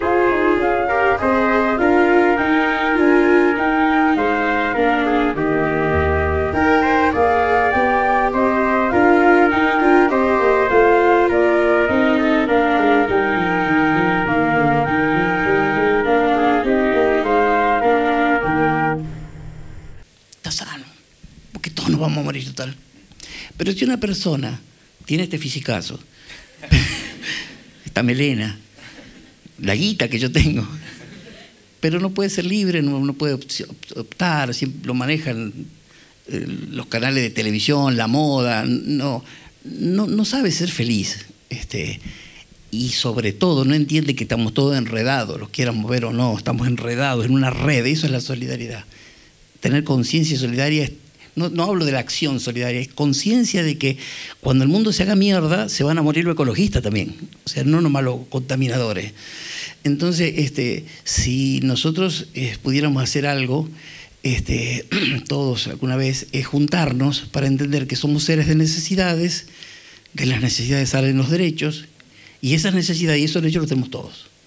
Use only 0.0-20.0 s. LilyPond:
<<
  \new Staff \with { instrumentName = "flute" } { \time 4/4 \tempo 4 = 101 c''4 f''4 dis''4 f''4 | g''4 gis''4 g''4 f''4~ | f''4 dis''2 g''4 | f''4 g''4 dis''4 f''4 |
g''4 dis''4 f''4 d''4 | dis''4 f''4 g''2 | f''4 g''2 f''4 | dis''4 f''2 g''4 | }
  \new Staff \with { instrumentName = "trumpet" } { \time 4/4 gis'4. ais'8 c''4 ais'4~ | ais'2. c''4 | ais'8 gis'8 g'2 ais'8 c''8 | d''2 c''4 ais'4~ |
ais'4 c''2 ais'4~ | ais'8 a'8 ais'2.~ | ais'2.~ ais'8 gis'8 | g'4 c''4 ais'2 | }
  \new Staff \with { instrumentName = "viola" } { \time 4/4 f'4. g'8 gis'4 f'4 | dis'4 f'4 dis'2 | d'4 ais2 ais'4 | gis'4 g'2 f'4 |
dis'8 f'8 g'4 f'2 | dis'4 d'4 dis'2 | ais4 dis'2 d'4 | dis'2 d'4 ais4 | }
  \new Staff \with { instrumentName = "tuba" } { \time 4/4 f'8 dis'8 cis'4 c'4 d'4 | dis'4 d'4 dis'4 gis4 | ais4 dis4 dis,4 dis'4 | ais4 b4 c'4 d'4 |
dis'8 d'8 c'8 ais8 a4 ais4 | c'4 ais8 gis8 g8 f8 dis8 f8 | dis8 d8 dis8 f8 g8 gis8 ais4 | c'8 ais8 gis4 ais4 dis4 | }
>>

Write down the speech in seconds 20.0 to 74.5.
está sano, porque todos nos vamos a morir total. Pero si una persona tiene este fisicazo, esta melena, la guita que yo tengo, pero no puede ser libre, no, puede optar, siempre lo manejan eh, los canales de televisión, la moda, no, no, sabe ser feliz. Este, y sobre todo no entiende que estamos todos enredados, los quieran mover o no, estamos enredados en una red, eso es la solidaridad. Tener conciencia solidaria, no, no, hablo de la acción solidaria, es conciencia de que cuando el mundo se haga mierda, se van a morir los ecologistas también, o sea, no nomás los contaminadores. Entonces, este, si nosotros eh, pudiéramos hacer algo, este, todos alguna vez, es juntarnos para entender que somos seres de necesidades, de las necesidades salen los derechos, y esas necesidades y esos derechos los tenemos todos,